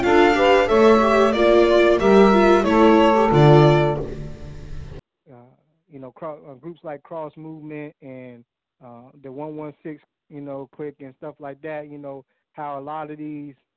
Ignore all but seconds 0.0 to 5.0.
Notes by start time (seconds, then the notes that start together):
0.00 D4 F4 A4 F5
0.34 G4 B4
0.66 A3 A4 C#5 E5
1.01 G4
1.32 A#3 F4 D5
1.65 F4
1.82 D5
1.98 G3 G4 A#4 E5
2.32 F4
2.63 A3 E4 A4 C#5
3.15 G4
3.31 D3 F4 D5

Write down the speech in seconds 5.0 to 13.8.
uh, you know, cro- uh, groups like Cross Movement and uh, the One One Six, you know, Clique and stuff like that. You know, how a lot of these,